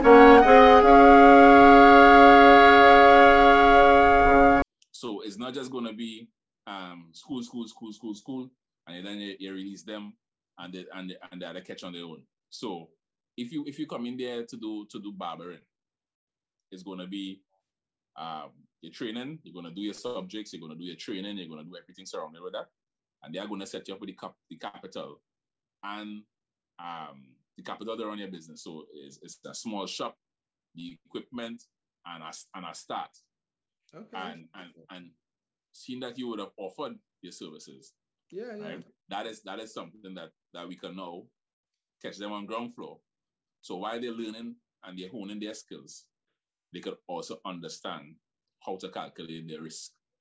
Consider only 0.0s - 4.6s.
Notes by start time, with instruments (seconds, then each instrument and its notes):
0.00 bassoon A#3, clarinet C#4, oboe C#5, flute F#5
0.41 bassoon C4, clarinet G#4, oboe D#5
0.81 bassoon C#4, oboe C#5, flute F5
4.24 bassoon C#3